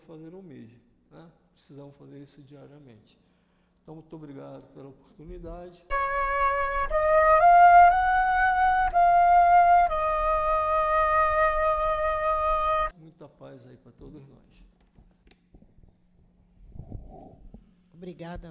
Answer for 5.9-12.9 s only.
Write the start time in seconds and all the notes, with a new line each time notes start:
5.90 C#5
6.90 D#5
7.40 F5
7.90 F#5
8.92 F5
9.88 D#5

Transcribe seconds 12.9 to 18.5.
Muita paz aí para todos nós. Obrigada,